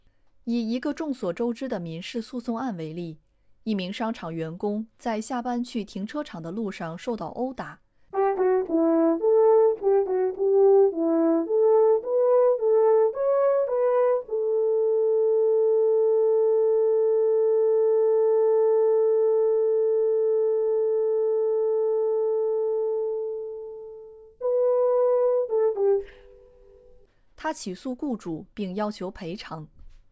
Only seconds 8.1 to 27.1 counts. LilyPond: \new Staff \with { instrumentName = "horn" } { \time 4/4 \tempo 4 = 107 g'8 fis'8 e'4 a'4 g'8 fis'8 | g'4 e'4 a'4 b'4 | a'4 cis''4 b'4 a'4~ | a'1~ |
a'1~ | a'1~ | a'1~ | a'4 b'2 a'8 g'8 | }